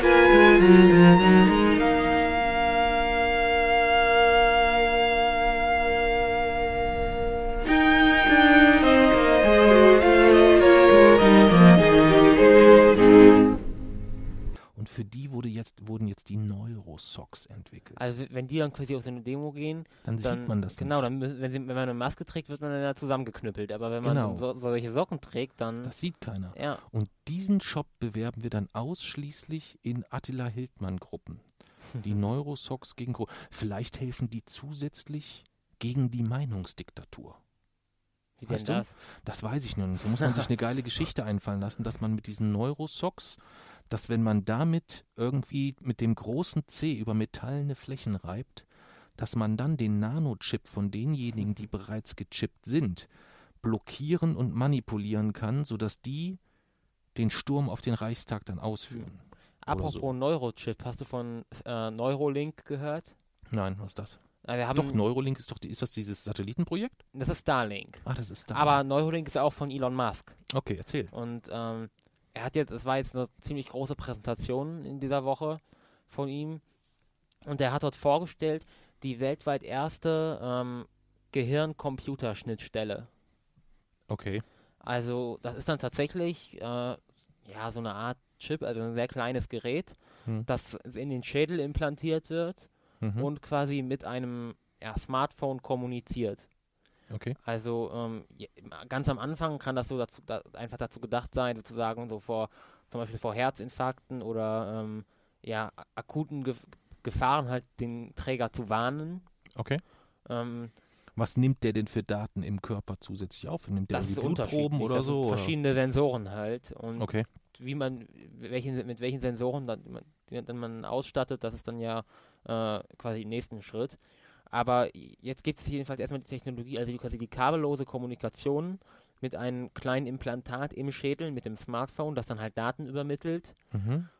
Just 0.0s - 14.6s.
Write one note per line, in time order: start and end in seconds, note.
0.00 0.29 A#3
0.00 1.18 F4
0.00 0.58 B4
0.00 0.60 G#5
0.31 0.59 G#3
0.58 0.88 F#3
0.58 8.81 A#4
0.58 1.78 A#5
0.92 1.18 F3
1.18 1.47 F#3
1.18 2.37 D#4
1.48 1.77 G#3
1.77 7.66 A#3
1.77 7.67 F5
2.37 7.65 D4
7.65 9.41 D#4
7.65 8.26 D#4
7.65 8.82 G5
8.28 8.81 D4
8.81 9.11 C4
8.81 10.59 C5
8.81 10.00 D#5
9.12 9.42 A#3
9.43 10.02 G#3
9.43 9.70 G#4
9.70 9.99 F#4
10.00 10.59 A3
10.00 11.19 F4
10.00 10.30 F5
10.32 10.60 D#5
10.59 10.88 A#3
10.59 11.76 A#4
10.59 11.18 C#5
10.90 11.20 G#3
11.18 11.50 G3
11.18 11.49 D#4
11.18 12.35 D#5
11.49 11.79 F3
11.49 11.76 A#3
11.76 12.38 D#3
11.76 12.94 D#4
11.76 12.06 G#4
12.08 12.36 G4
12.36 12.94 G#3
12.36 12.95 G#4
12.36 12.95 C5
12.94 13.53 G#2
12.94 13.56 C4
12.94 13.56 D#4
12.94 13.54 G#4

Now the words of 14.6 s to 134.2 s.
Und für die wurde jetzt, wurden jetzt die Neurosocks entwickelt. Also wenn die dann quasi auf so eine Demo gehen, Dann, dann, sieht man das Genau, nicht. dann wenn, sie, wenn man eine Maske trägt, wird man dann ja zusammengeknüppelt. Aber wenn man Genau. so, solche Socken trägt, dann Das sieht keiner. ja. Und diesen Shop bewerben wir dann ausschließlich in Attila Hildmann-Gruppen. Die Neurosocks gegen Corona. Vielleicht helfen die zusätzlich gegen die Meinungsdiktatur. Wie Weißt denn du? das? Das weiß ich nicht. Da muss man sich eine geile Geschichte einfallen lassen, dass man mit diesen Neurosocks, dass wenn man damit irgendwie mit dem großen C über metallene Flächen reibt, dass man dann den Nanochip von denjenigen, die bereits gechippt sind, blockieren und manipulieren kann, sodass die den Sturm auf den Reichstag dann ausführen. Apropos so. Neurochip, hast du von äh, Neurolink gehört? Nein, was ist das? Wir haben, Doch, Neurolink ist doch, ist das dieses Satellitenprojekt? das ist Starlink. Ah, das ist da. Aber Neurolink ist auch von Elon Musk. Okay, erzähl. Und ähm, er hat jetzt, es war jetzt eine ziemlich große Präsentation in dieser Woche von ihm. Und er hat dort vorgestellt, die weltweit erste ähm, Gehirn-Computerschnittstelle. Okay. Also das ist dann tatsächlich äh, ja so eine Art Chip, also ein sehr kleines Gerät, Hm. das in den Schädel implantiert wird Mhm. und quasi mit einem ja, Smartphone kommuniziert. Okay. Also ähm, ganz am Anfang kann das so dazu, da, einfach dazu gedacht sein, sozusagen so vor zum Beispiel vor Herzinfarkten oder ähm, ja akuten Ge Gefahren halt den Träger zu warnen. Okay. Ähm, Was nimmt der denn für Daten im Körper zusätzlich auf? Nimmt der das ist Blutproben oder das so? Sind oder? verschiedene Sensoren halt und Okay. wie man welchen, mit welchen Sensoren dann, man- dann man ausstattet, das ist dann ja äh, quasi im nächsten Schritt. Aber jetzt gibt es jedenfalls erstmal die Technologie, also die, quasi die kabellose Kommunikation mit einem kleinen Implantat im Schädel mit dem Smartphone, das dann halt Daten übermittelt. Mhm.